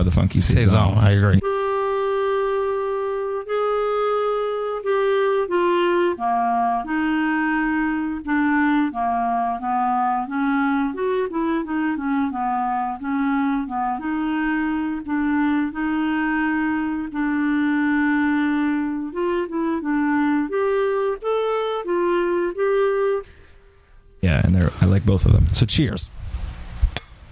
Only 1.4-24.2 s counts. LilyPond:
\new Staff \with { instrumentName = "clarinet" } { \time 4/4 \tempo 4 = 88 g'2. gis'4~ | gis'4 g'4 f'4 ais4 | dis'2 d'4 ais4 | b4 cis'4 fis'8 e'8 dis'8 cis'8 |
b4 cis'4 b8 dis'4. | d'4 dis'2 d'4~ | d'2 f'8 e'8 d'4 | g'4 a'4 f'4 g'4 | }